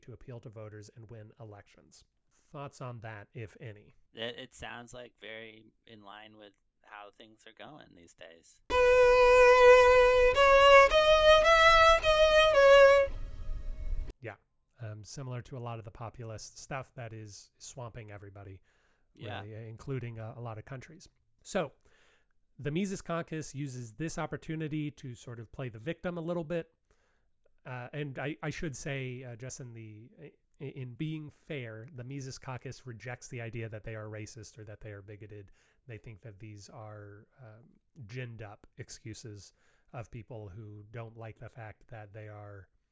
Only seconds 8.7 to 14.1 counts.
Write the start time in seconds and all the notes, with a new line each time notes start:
8.70 B4
10.34 C#5
10.90 D#5
11.44 E5
12.02 D#5
12.53 C#5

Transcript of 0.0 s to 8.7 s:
to appeal to voters and win elections. Thoughts on that, if any? It, sounds like very in line with how things are going these days.